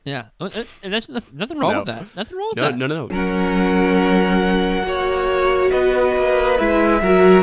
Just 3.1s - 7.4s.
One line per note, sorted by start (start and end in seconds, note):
3.10 4.83 F#3
3.10 4.82 C#4
3.10 4.86 A#4
3.10 5.71 F#5
4.82 5.70 A#3
4.82 6.56 F#4
4.82 5.71 C#5
5.71 6.16 B3
5.71 7.01 B4
5.71 6.57 D#5
6.16 6.59 A#3
6.57 7.01 G#3
6.57 7.02 E4
6.57 7.43 E5
7.01 7.43 F#3
7.01 7.43 F#4
7.01 7.43 A#4